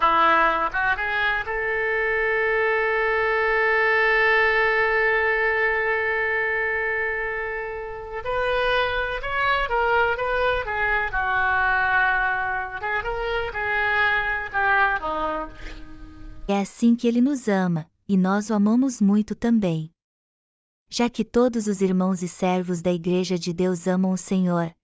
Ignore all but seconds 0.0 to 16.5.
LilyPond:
\new Staff \with { instrumentName = "oboe" } { \time 4/4 \tempo 4 = 124 e'4. fis'8 gis'4 a'4~ | a'1~ | a'1~ | a'1~ |
a'4 b'2 cis''4 | ais'4 b'4 gis'4 fis'4~ | fis'2~ fis'8 gis'8 ais'4 | gis'2 g'4 dis'4 | }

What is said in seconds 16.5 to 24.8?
é assim que ele nos ama, e nós o amamos muito também. Já que todos os irmãos e servos da Igreja de Deus amam o Senhor,